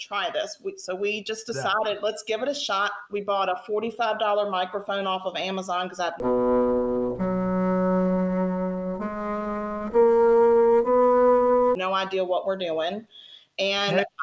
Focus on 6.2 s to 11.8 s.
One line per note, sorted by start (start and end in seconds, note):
6.20 7.12 B2
7.18 8.99 F#3
8.99 9.91 G#3
9.92 10.83 A#3
10.83 11.75 B3